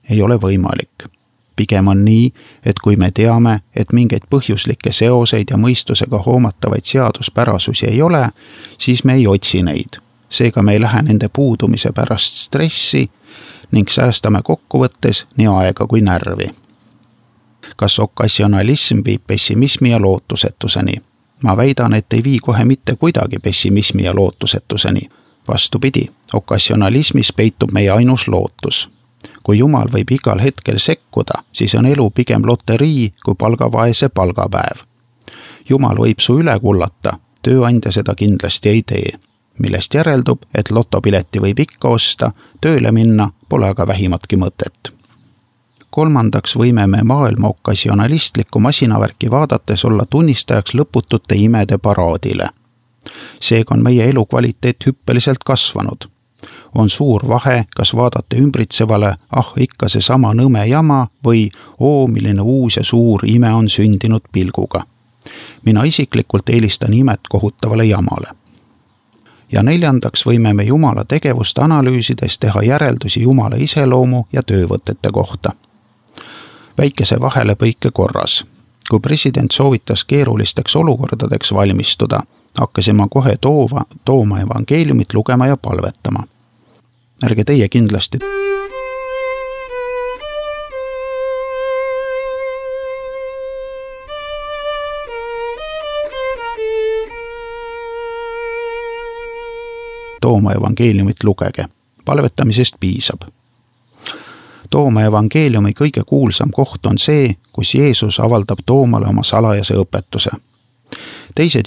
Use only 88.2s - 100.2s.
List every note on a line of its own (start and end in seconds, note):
88.20 88.69 G4
88.70 89.69 C5
89.69 90.19 B4
90.20 90.70 D5
90.70 94.07 C5
94.07 95.07 D5
95.07 95.57 A#4
95.57 95.81 D#5
95.81 96.06 D5
96.11 96.36 C5
96.36 96.56 A#4
96.56 97.06 A4
97.08 100.18 A#4